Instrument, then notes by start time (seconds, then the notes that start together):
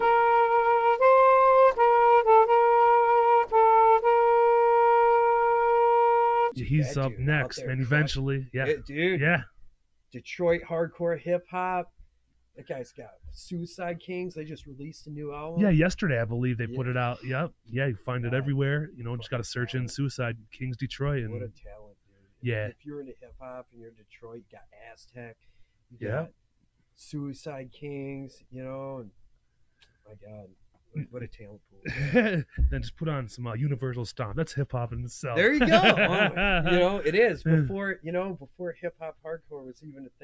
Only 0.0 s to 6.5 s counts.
saxophone
0.00 A#4
0.98 C5
1.76 A#4
2.23 A4
2.45 A#4
3.50 A4
4.01 A#4